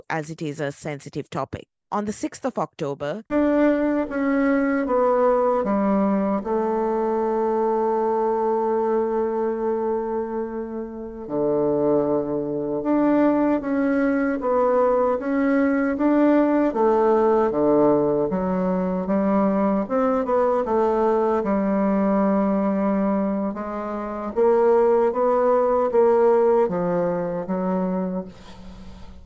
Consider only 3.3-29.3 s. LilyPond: \new Staff \with { instrumentName = "bassoon" } { \time 4/4 \tempo 4 = 77 d'4 cis'4 b4 g4 | a1~ | a2~ a16 d4.~ d16~ | d16 d'4 cis'4 b4 cis'8.~ |
cis'16 d'4 a4 d4 fis8.~ | fis16 g4 c'8 b8 a4 g8.~ | g2 gis4 ais4 | b4 ais4 f4 fis4 | }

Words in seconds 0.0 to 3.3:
as it is a sensitive topic. On the 6th of October,